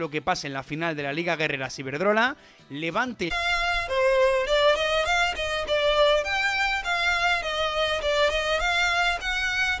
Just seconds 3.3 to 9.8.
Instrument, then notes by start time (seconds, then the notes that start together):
violin
3.30 F5
3.88 C5
4.47 D5
4.75 D#5
5.05 F5
5.35 D#5
5.67 D5
6.24 G5
6.84 F5
7.42 D#5
8.01 D5
8.30 D#5
8.59 F5
9.20 F#5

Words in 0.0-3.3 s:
lo que pase en la final de la Liga Guerreras Iberdrola, levante